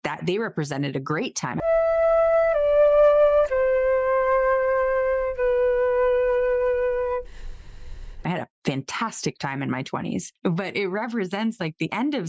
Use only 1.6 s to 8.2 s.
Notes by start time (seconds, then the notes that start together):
1.60 E5
2.53 D5
3.49 C5
5.36 B4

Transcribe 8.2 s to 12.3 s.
I had a fantastic time in my 20s, but it represents like the end of